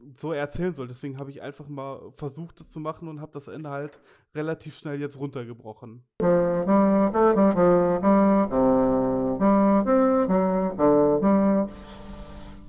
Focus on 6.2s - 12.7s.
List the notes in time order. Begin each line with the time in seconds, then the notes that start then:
6.20 F3
6.65 G3
7.13 A3
7.34 G3
7.54 F3
8.01 G3
8.49 C3
9.39 G3
9.84 C4
10.27 F#3
10.77 D3
11.20 G3